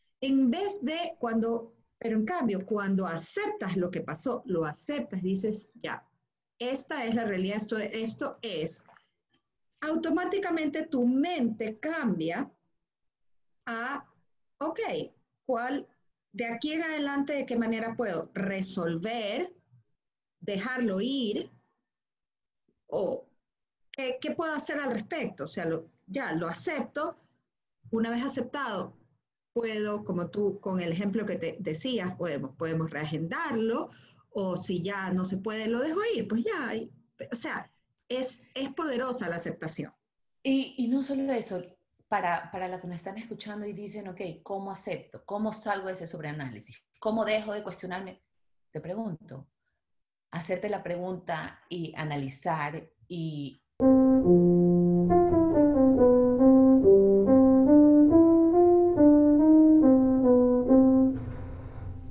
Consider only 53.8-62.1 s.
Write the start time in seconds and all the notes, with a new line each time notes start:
53.80 C4
54.23 F3
55.09 F4
55.31 E4
55.53 D4
55.74 C4
55.97 B3
56.38 C4
56.83 G3
57.26 C4
57.66 D4
58.10 E4
58.52 F4
58.96 D4
59.38 D#4
59.82 C4
60.22 B3
60.68 C4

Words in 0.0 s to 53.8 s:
En vez de cuando, pero en cambio, cuando aceptas lo que pasó, lo aceptas, dices, ya, esta es la realidad, esto, esto es, automáticamente tu mente cambia a, ok, ¿cuál, de aquí en adelante, de qué manera puedo resolver, dejarlo ir o ¿qué, puedo hacer al respecto? O sea, ya lo acepto, una vez aceptado, puedo, como tú con el ejemplo que te decías, podemos, podemos reagendarlo, o si ya no se puede, lo dejo ir, pues ya, o sea, es, es poderosa la aceptación. Y, y no solo eso, para, para la que nos están escuchando y dicen, ok, ¿cómo acepto? ¿Cómo salgo de ese sobreanálisis? ¿Cómo dejo de cuestionarme? Te pregunto, hacerte la pregunta y analizar y